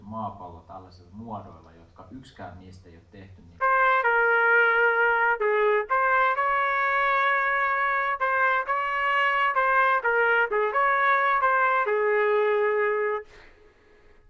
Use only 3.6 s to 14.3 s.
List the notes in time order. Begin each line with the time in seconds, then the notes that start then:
3.60 C5
4.03 A#4
5.39 G#4
5.89 C5
6.35 C#5
8.19 C5
8.66 C#5
9.55 C5
10.03 A#4
10.51 G#4
10.72 C#5
11.41 C5
11.86 G#4